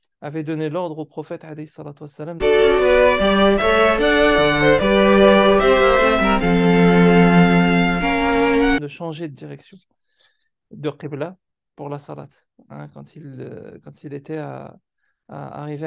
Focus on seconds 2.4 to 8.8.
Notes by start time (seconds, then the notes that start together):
2.40 D4 F#4 A4 D5
2.62 C#4
2.78 B3 B4
3.17 G3 G4 D5
3.57 A3 A4 C#5 E5
3.98 D4 D5 F#5
4.38 D3
4.60 C5
4.79 G3 G4 B4 D5
5.59 C4 C5 E5
5.80 A#3
5.98 A3 C4
6.19 G3 A#4
6.40 F3 A4 F5
8.00 A#3 C#4 A#4
8.60 F#5